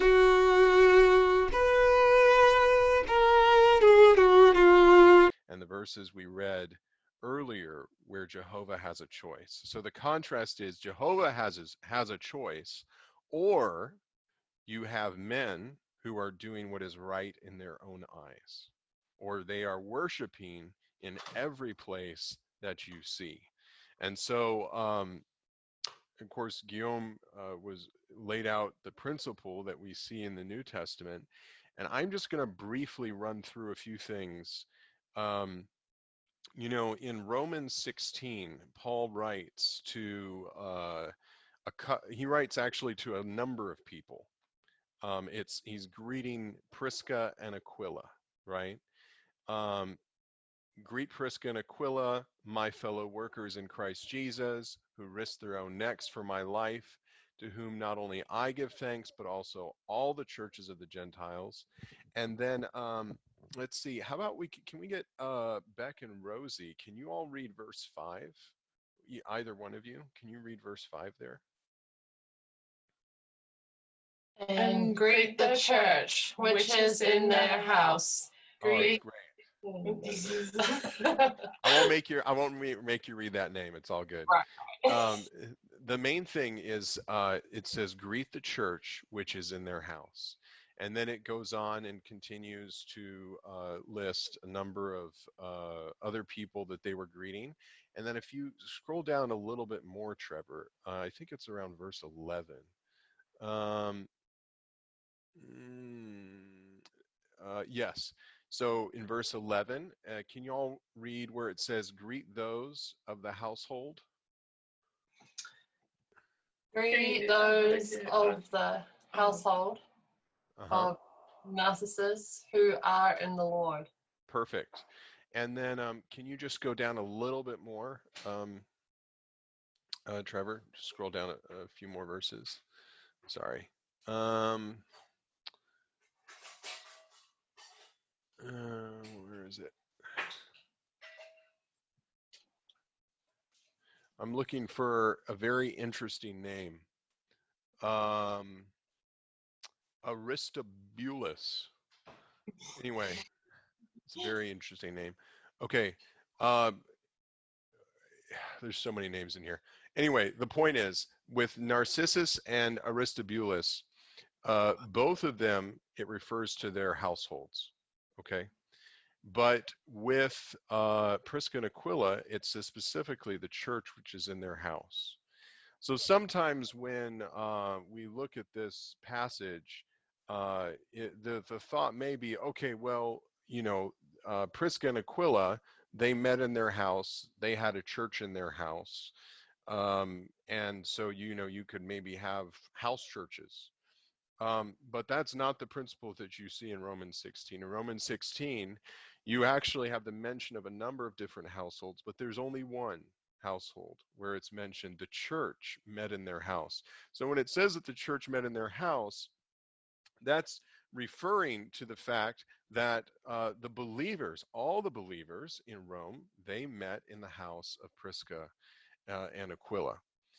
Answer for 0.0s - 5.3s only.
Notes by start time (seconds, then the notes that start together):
0.00 F#4
1.52 B4
3.07 A#4
3.81 G#4
4.17 F#4
4.54 F4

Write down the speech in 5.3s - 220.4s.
and the verses we read earlier where Jehovah has a choice. So the contrast is Jehovah has a, has a choice or you have men who are doing what is right in their own eyes or they are worshiping in every place that you see. And so um of course Guillaume uh, was laid out the principle that we see in the New Testament and I'm just going to briefly run through a few things um, you know, in Romans 16, Paul writes to uh, a he writes actually to a number of people. Um, it's he's greeting Prisca and Aquila, right? Um, greet Prisca and Aquila, my fellow workers in Christ Jesus, who risked their own necks for my life, to whom not only I give thanks, but also all the churches of the Gentiles. And then um, let's see how about we can we get uh beck and rosie? Can you all read verse five? Either one of you? Can you read verse five there? And greet the church which is in their house. Right, Greet. great i won't make your i won't re- make you read that name it's all good um the main thing is uh it says greet the church which is in their house and then it goes on and continues to uh, list a number of uh, other people that they were greeting. And then if you scroll down a little bit more, Trevor, uh, I think it's around verse 11. Um, mm, uh, yes. So in verse 11, uh, can you all read where it says, greet those of the household? Greet those of the household Uh-huh. of Narcissus who are in the Lord. Perfect. And then um, can you just go down a little bit more, um, uh, Trevor? Just scroll down a, a few more verses. Sorry. Um, uh, where is it? I'm looking for a very interesting name. Um, Aristobulus. Anyway, it's a very interesting name. Okay. Um, there's so many names in here. Anyway, the point is with Narcissus and Aristobulus, uh, both of them, it refers to their households. Okay. But with uh, Prisca and Aquila, it says specifically the church which is in their house. So sometimes when uh, we look at this passage, uh, it, the the thought may be, okay, well, you know, uh, Prisca and Aquila, they met in their house, they had a church in their house, um, and so you know you could maybe have house churches. Um, but that's not the principle that you see in Romans 16. In Romans 16, you actually have the mention of a number of different households, but there's only one household where it's mentioned the church met in their house. So when it says that the church met in their house, that's referring to the fact that uh, the believers, all the believers in Rome, they met in the house of Prisca uh, and Aquila.